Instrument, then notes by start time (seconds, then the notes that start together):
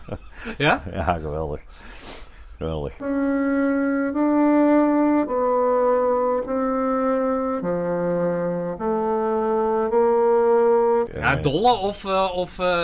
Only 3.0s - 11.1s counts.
bassoon
3.00 C#4
4.13 D4
5.27 B3
6.46 C4
7.62 F3
8.78 A3
9.90 A#3